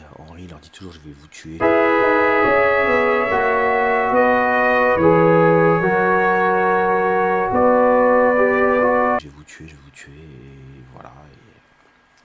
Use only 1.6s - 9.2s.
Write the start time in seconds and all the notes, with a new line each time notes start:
1.60 E4 G#4 B4 E5
2.02 D#4
2.43 C#4 C#5
2.87 B3
3.30 A#3 F#4
4.11 B3 B4 D#5
4.96 E3 G#4 C#5
5.80 F#3 F#4 A#4
7.51 B3 B4 D5
8.37 G4
8.81 F#4